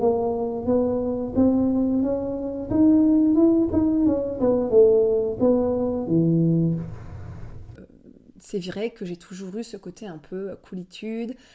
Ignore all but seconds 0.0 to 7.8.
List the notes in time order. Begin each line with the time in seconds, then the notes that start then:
0.00 A#3
0.66 B3
1.35 C4
2.02 C#4
2.70 D#4
3.35 E4
3.72 D#4
4.06 C#4
4.40 B3
4.70 A3
5.40 B3
6.07 E3